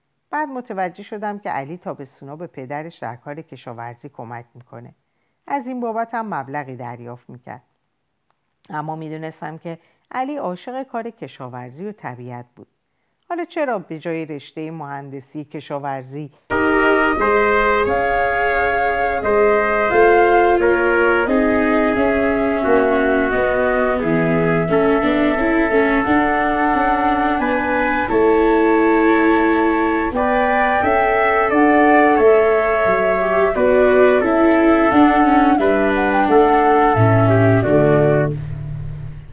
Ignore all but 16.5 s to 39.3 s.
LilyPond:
<<
  \new Staff \with { instrumentName = "flute" } { \time 4/4 \tempo 4 = 88 dis''2 f''2 | dis''4 f''4 cis''4 dis''4 | e''2 dis''4 e''4~ | e''2 fis''2 |
gis''4 a''2. | g''2 fis''4 e''4~ | e''4 d''4 e''4 fis''4 | e''8 fis''16 g''16 fis''4 e''4 d''4 | }
  \new Staff \with { instrumentName = "trumpet" } { \time 4/4 ais'4 c''4 cis''2 | c''2 ais'4 gis'4~ | gis'4 fis'2 gis'4 | a'1 |
b'4 cis''2. | d''4 e''4 d''4 cis''4~ | cis''4 b'4 a'2 | b'4 a'4. g'8 fis'4 | }
  \new Staff \with { instrumentName = "viola" } { \time 4/4 g'4 gis'2.~ | gis'4 f'2 dis'4 | cis'2 b2 | cis'8 d'8 e'8 cis'8 d'2~ |
d'4 e'2. | b'4 a'2.~ | a'8 g'8 fis'4 e'4 d'8 cis'8 | d'2 cis'4 a4 | }
  \new Staff \with { instrumentName = "tuba" } { \time 4/4 dis'4 gis4 cis'2 | gis4 a4 ais4 c'4 | cis'4 ais4 b4 e4 | a8 b8 cis'8 a8 d'4 cis'4 |
b4 a2. | b4 cis'4 d'4 a4 | fis4 b4 cis'4 d'4 | g4 a4 a,4 d4 | }
>>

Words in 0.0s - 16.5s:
بعد متوجه شدم که علی تابستونا به پدرش در کار کشاورزی کمک می‌کنه. از این بابت هم مبلغی دریافت می‌کرد. اما می‌دونستم که علی عاشق کار کشاورزی و طبیعت بود. حالا چرا به جای رشته مهندسی کشاورزی